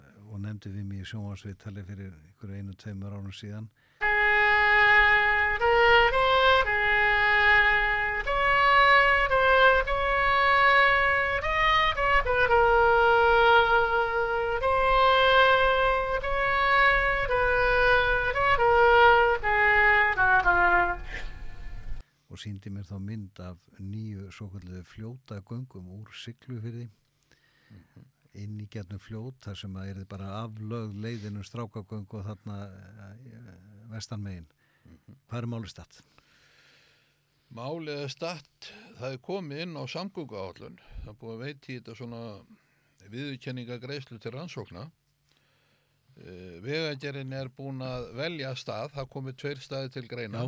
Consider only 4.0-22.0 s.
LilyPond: \new Staff \with { instrumentName = "oboe" } { \time 4/4 \tempo 4 = 113 gis'2. ais'4 | c''4 gis'2. | cis''2 c''4 cis''4~ | cis''2 dis''4 cis''8 b'8 |
ais'1 | c''2. cis''4~ | cis''4 b'2 cis''8 ais'8~ | ais'4 gis'4. fis'8 f'4 | }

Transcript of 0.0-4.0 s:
og nefndi við mig í sjónvarsviðtali fyrir ykkur einu, tveimur árum síðan